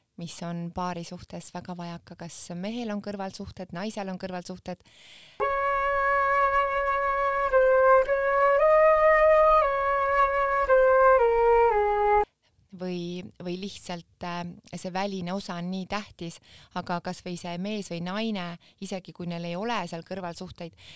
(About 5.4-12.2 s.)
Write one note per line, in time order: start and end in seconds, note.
5.40 7.51 C#5
7.51 8.04 C5
8.07 8.59 C#5
8.59 9.62 D#5
9.62 10.67 C#5
10.68 11.18 C5
11.18 11.70 A#4
11.70 12.23 G#4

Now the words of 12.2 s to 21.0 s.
või, või lihtsalt äh, see väline osa on nii tähtis, aga kasvõi see mees või naine, isegi kui neil ei ole seal kõrval suhteid,